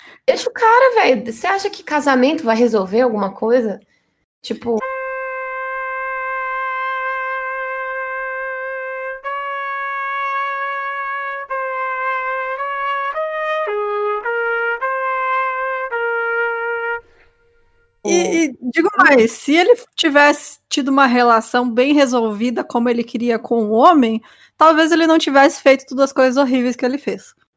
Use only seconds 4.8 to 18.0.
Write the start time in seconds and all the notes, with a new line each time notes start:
4.80 C5
9.23 C#5
11.49 C5
12.57 C#5
13.13 D#5
13.66 G#4
14.23 A#4
14.81 C5
15.91 A#4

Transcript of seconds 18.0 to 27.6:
E, e, digo mais, se ele tivesse tido uma relação bem resolvida como ele queria com o homem, talvez ele não tivesse feito todas as coisas horríveis que ele fez.